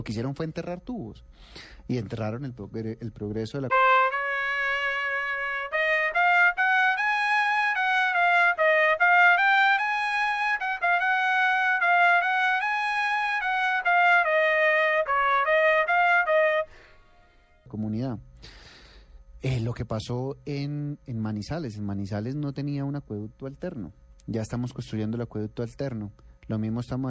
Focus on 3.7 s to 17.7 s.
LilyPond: \new Staff \with { instrumentName = "trumpet" } { \time 4/4 \tempo 4 = 148 c''4 cis''2.~ | cis''4 dis''4 f''4 fis''4 | gis''2 fis''4 f''4 | dis''4 f''4 g''4 gis''4~ |
gis''4 fis''8 f''8 fis''2 | f''4 fis''4 gis''2 | fis''4 f''4 dis''2 | cis''4 dis''4 f''4 dis''4 | }